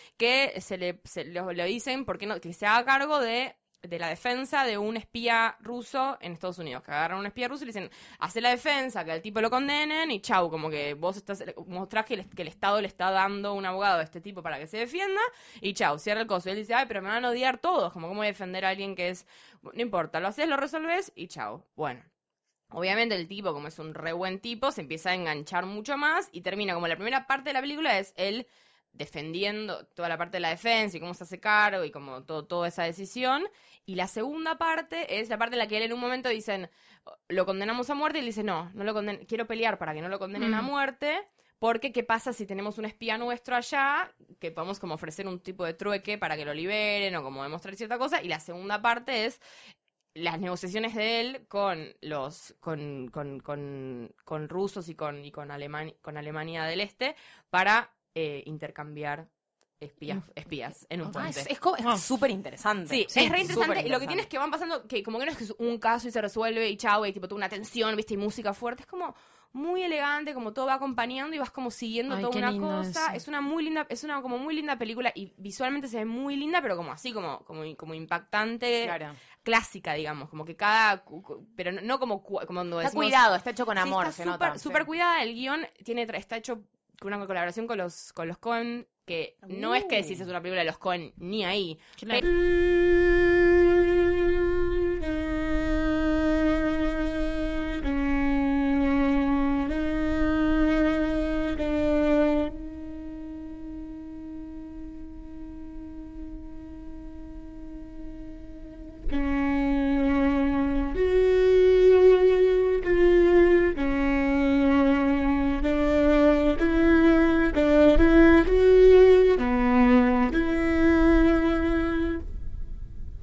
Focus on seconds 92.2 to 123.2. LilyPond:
\new Staff \with { instrumentName = "viola" } { \time 4/4 \tempo 4 = 64 f'2. dis'4~ | dis'2 cis'2 | dis'2 d'4 dis'4~ | dis'1~ |
dis'2 cis'2 | fis'2 f'4 cis'4~ | cis'4 d'4 e'4 d'8 e'8 | fis'4 b4 e'2 | }